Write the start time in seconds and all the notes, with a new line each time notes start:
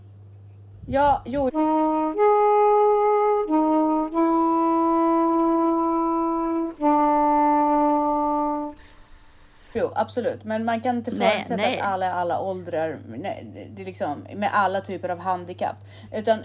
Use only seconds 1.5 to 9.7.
1.50 D#4
2.14 G#4
3.45 D#4
4.09 E4
6.77 D4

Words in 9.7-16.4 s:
jo, absolut. Men man kan inte förutsätta nej. att alla, alla åldrar, nej, det- det är liksom med alla typer av handikapp. Utan,